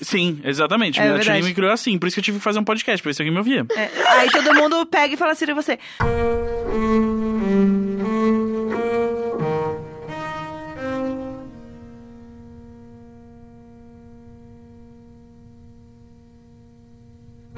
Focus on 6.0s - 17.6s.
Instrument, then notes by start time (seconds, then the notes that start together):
double bass
6.00 A#3
6.71 A3
7.39 G3
8.03 A3
8.73 A#3
9.40 D#3
10.08 D#4
10.76 C4
11.44 A#3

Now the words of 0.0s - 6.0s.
Sim, exatamente. É verdade. tia me criou assim, por isso que eu tive que fazer um podcast, pra isso alguém me ouvia. É. Aí todo mundo pega e fala assim pra você: